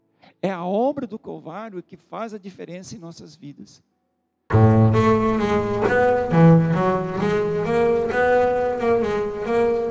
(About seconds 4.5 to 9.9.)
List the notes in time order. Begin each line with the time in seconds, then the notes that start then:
4.51 A2
4.93 A3
5.38 G#3
5.87 B3
6.31 E3
6.74 F#3
7.20 G#3
7.65 A#3
8.11 B3
8.79 A#3
9.02 G#3
9.45 A#3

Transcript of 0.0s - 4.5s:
É a obra do Calvário que faz a diferença em nossas vidas.